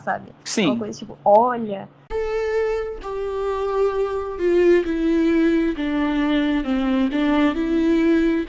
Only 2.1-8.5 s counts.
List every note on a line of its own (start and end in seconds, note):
2.10 2.98 A4
3.02 4.38 G4
4.38 4.84 F4
4.84 5.75 E4
5.76 6.63 D4
6.63 7.09 C4
7.12 7.54 D4
7.54 8.45 E4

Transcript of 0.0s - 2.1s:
sabe? Uma Sim, coisa tipo, olha